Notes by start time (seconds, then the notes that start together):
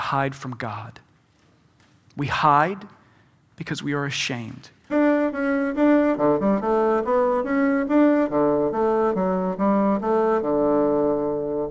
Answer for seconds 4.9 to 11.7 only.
4.90 D4
5.32 C#4
5.75 D4
6.17 D3
6.40 G3
6.60 A3
7.04 B3
7.43 C#4
7.88 D4
8.29 D3
8.71 A3
9.14 F#3
9.57 G3
10.00 A3
10.41 D3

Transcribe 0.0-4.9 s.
hide from God. We hide because we are ashamed.